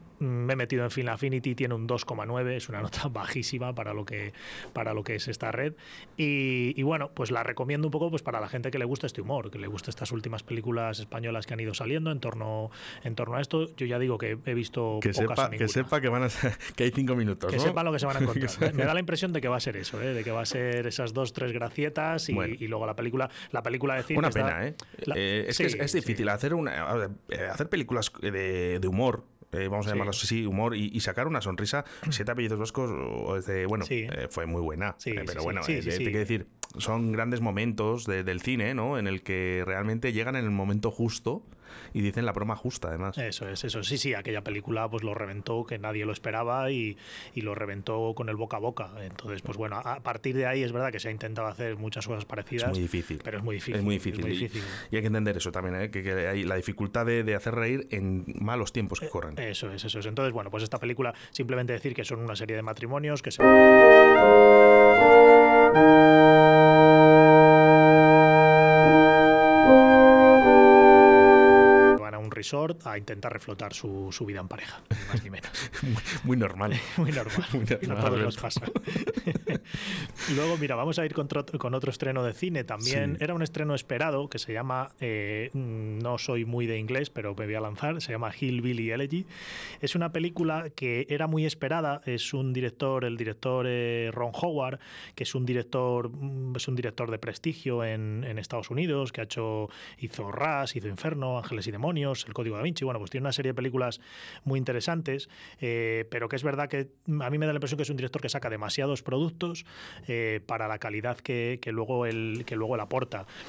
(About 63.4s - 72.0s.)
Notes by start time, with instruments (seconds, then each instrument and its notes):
63.40 tuba C4, trombone D#4, horn G4, trumpet D#5
63.80 tuba A#3
64.14 tuba G#3, horn C5, trumpet F5
64.96 tuba A#3, trombone D4, horn A#4
65.72 tuba D#3, trombone D#4, trumpet G5
68.85 tuba D#4
69.65 tuba C4, horn C5
70.42 tuba B3, trombone D4, horn G4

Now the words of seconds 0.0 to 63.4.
me he metido en Film Affinity, tiene un 2,9, es una nota bajísima para lo que, para lo que es esta red. Y, bueno, pues la recomiendo un poco pues para la gente que le gusta este humor, que le gusta estas últimas películas españolas que han ido saliendo en torno, en torno a esto yo ya digo que he visto que sepa que sepa que van a que hay cinco minutos que sepa lo que se van a encontrar me da la impresión de que va a ser eso ¿eh? de que va a ser esas dos tres gracietas y, luego la película la película de cine una pena ¿eh? eh es que es, difícil hacer una eh, hacer películas de, de humor eh, vamos a llamarlo así, humor, y, sacar una sonrisa. Siete apellidos vascos, bueno, eh, fue muy buena. Eh, pero bueno, te quiero decir, son grandes momentos del cine, ¿no? En el que realmente llegan en el momento justo y dicen la broma justa, además. Eso es, eso. Sí, sí, aquella película pues lo reventó, que nadie lo esperaba y, lo reventó con el boca a boca. Entonces, pues bueno, a partir de ahí es verdad que se ha intentado hacer muchas cosas parecidas. Es muy difícil. Pero es muy difícil. Es muy difícil. Y, hay que entender eso también, que, hay la dificultad de, de, hacer reír en malos tiempos que corren. Eso es, eso es. Entonces, bueno, pues esta película simplemente decir que son una serie de matrimonios que se